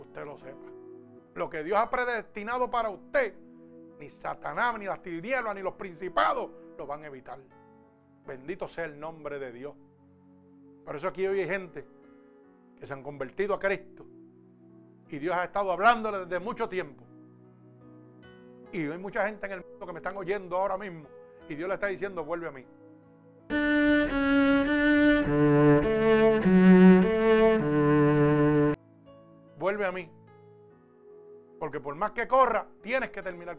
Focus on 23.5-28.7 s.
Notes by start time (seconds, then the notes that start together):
23.50 D4
24.10 C#4
24.66 D4
25.26 D3
25.82 A3
26.44 F#3
27.02 A3
27.59 D3